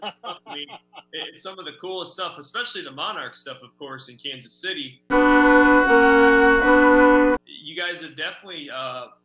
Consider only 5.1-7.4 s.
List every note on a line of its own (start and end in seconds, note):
5.10 5.82 B3
5.10 5.85 D4
5.10 7.37 F#4
5.10 5.85 B4
5.85 6.62 A#3
5.85 6.60 C#4
5.85 6.60 F#5
6.60 7.37 B3
6.60 7.37 D4
6.60 7.36 B4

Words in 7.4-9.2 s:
You guys have definitely uh,